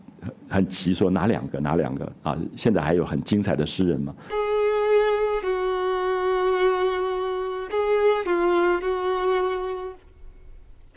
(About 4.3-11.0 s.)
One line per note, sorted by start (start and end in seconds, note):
4.30 5.43 G#4
5.43 7.69 F#4
7.71 8.26 G#4
8.26 8.81 F4
8.81 9.94 F#4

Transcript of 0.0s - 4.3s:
很急说哪两个哪两个啊？现在还有很精彩的诗人吗？